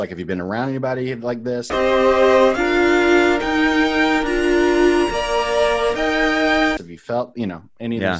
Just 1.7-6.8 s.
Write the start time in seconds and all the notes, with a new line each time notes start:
1.70 C4 G4 C5 D#5
2.54 D4 F4 A#4 F5
3.38 D#4 G5
4.22 D4 F4 A#5
5.10 A#3 A#4 D5
5.94 D#4 D#5 G5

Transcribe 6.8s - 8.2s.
Have you felt, you know, any of Yeah.